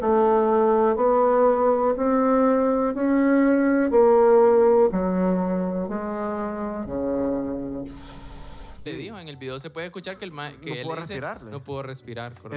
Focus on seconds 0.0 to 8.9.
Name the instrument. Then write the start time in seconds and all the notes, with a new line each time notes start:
bassoon
0.00 A3
0.96 B3
1.96 C4
2.94 C#4
3.90 A#3
4.92 F#3
5.88 G#3
6.85 C#3